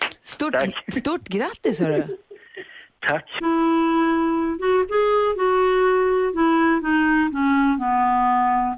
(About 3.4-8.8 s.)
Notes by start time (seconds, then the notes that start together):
3.40 E4
4.59 F#4
4.88 G#4
5.35 F#4
6.33 E4
6.81 D#4
7.30 C#4
7.77 B3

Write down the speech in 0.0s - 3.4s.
Stort, Tack. stort grattis hörru. Tack.